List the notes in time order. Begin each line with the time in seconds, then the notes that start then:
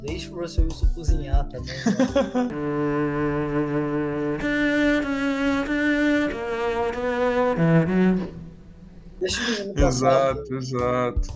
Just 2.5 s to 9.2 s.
2.50 D3
4.41 D4
5.03 C#4
5.66 D4
6.31 A#3
6.94 B3
7.57 E3
7.87 F#3